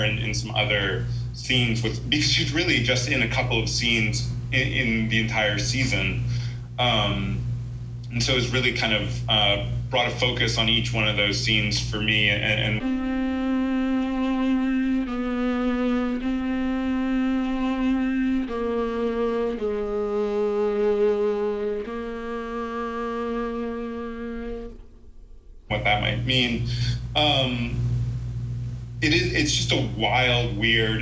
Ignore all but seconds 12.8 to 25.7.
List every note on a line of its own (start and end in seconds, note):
12.80 15.06 C4
15.06 16.20 B3
16.21 18.47 C4
18.48 19.58 A#3
19.58 21.84 G#3
21.86 24.69 A#3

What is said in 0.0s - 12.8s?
in, in some other scenes with because she's really just in a couple of scenes in, in the entire season. Um, and so it's really kind of uh, brought a focus on each one of those scenes for me and, and